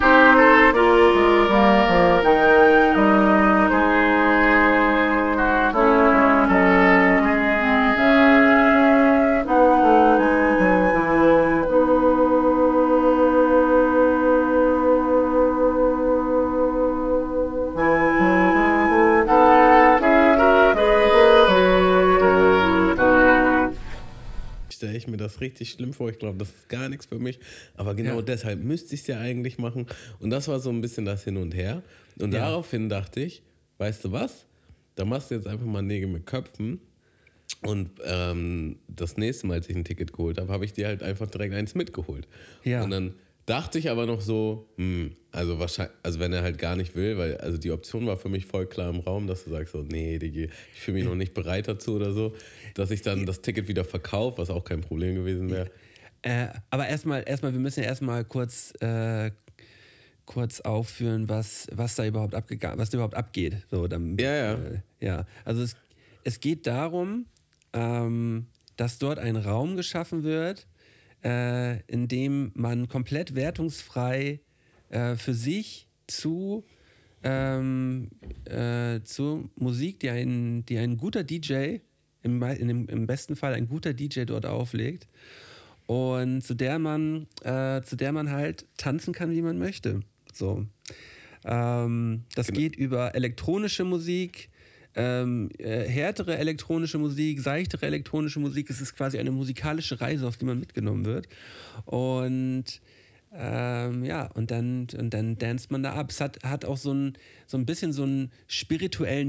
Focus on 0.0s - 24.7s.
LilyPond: <<
  \new Staff \with { instrumentName = "flute" } { \time 4/4 \tempo 4 = 81 c''4 d''2 g''4 | dis''4 c''2~ c''8. cis''16~ | cis''8. dis''2 e''4~ e''16~ | e''8. fis''4 gis''2 fis''16~ |
fis''1~ | fis''1 | gis''2 fis''4 e''4 | dis''4 cis''2 b'4 | }
  \new Staff \with { instrumentName = "oboe" } { \time 4/4 g'8 a'8 ais'2.~ | ais'4 gis'2~ gis'16 fis'8 e'16~ | e'8. a'4 gis'2~ gis'16~ | gis'8. b'2.~ b'16~ |
b'1~ | b'1~ | b'2 a'4 gis'8 ais'8 | b'2 ais'4 fis'4 | }
  \new Staff \with { instrumentName = "clarinet" } { \time 4/4 dis'4 f'4 ais4 dis'4~ | dis'2.~ dis'8. cis'16~ | cis'2~ cis'16 c'8 cis'4~ cis'16~ | cis'8. dis'2 e'4 dis'16~ |
dis'1~ | dis'1 | e'2 dis'4 e'8 fis'8 | gis'4 fis'4. e'8 dis'4 | }
  \new Staff \with { instrumentName = "bassoon" } { \time 4/4 c'4 ais8 gis8 g8 f8 dis4 | g4 gis2~ gis8. a16~ | a16 gis8 fis4 gis4 cis4 cis'16~ | cis'8. b8 a8 gis8 fis8 e4 b16~ |
b1~ | b1 | e8 fis8 gis8 a8 b4 cis'4 | gis8 ais8 fis4 fis,4 b,4 | }
>>